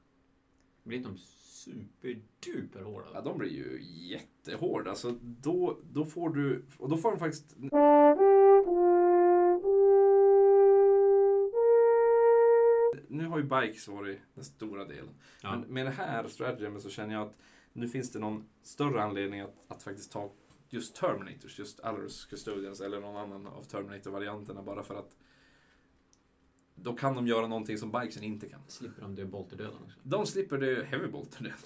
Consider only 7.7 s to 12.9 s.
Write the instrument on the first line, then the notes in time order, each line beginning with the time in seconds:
horn
7.72 D4
8.15 G4
8.66 F4
9.62 G4
11.52 A#4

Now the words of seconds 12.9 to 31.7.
Nu har ju Bikes varit den stora delen. Ja. Men med det här stratagemet så känner jag att nu finns det någon större anledning att, att faktiskt ta just Terminators, just Allarus Custodians eller någon annan av Terminator-varianterna bara för att då kan de göra någonting som Bikesen inte kan. Slipper de dö bolterdöden också. De slipper det Heavy Bolter nu.